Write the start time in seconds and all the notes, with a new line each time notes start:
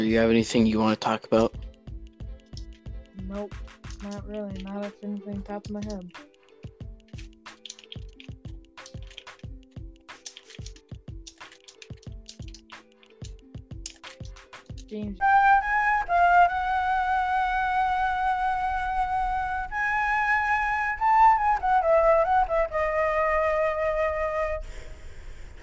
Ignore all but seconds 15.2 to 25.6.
15.20 G5
15.61 G#5
16.08 F5
16.47 F#5
19.70 G#5
20.99 A5
21.37 G#5
21.60 F#5
21.82 E5
22.24 F#5
22.47 E5
22.70 D#5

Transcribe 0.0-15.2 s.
you have anything you want to talk about? Nope, not really. Not off anything top of my head. James,